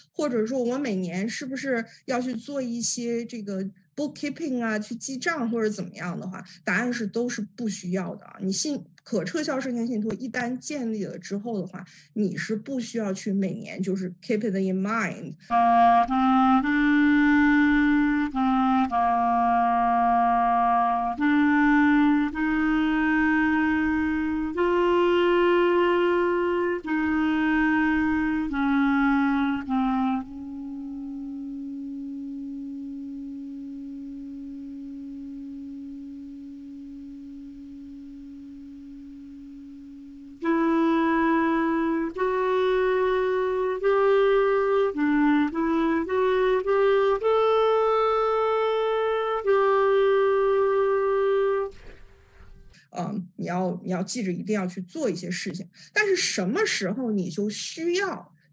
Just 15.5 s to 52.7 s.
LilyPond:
\new Staff \with { instrumentName = "clarinet" } { \time 4/4 \tempo 4 = 53 ais8 c'8 d'4. c'8 ais4~ | ais4 d'4 dis'2 | f'2 dis'4. cis'8~ | cis'8 c'8 cis'2.~ |
cis'1~ | cis'2 e'4. fis'8~ | fis'4 g'4 d'8 e'8 fis'8 g'8 | a'2 g'2 | }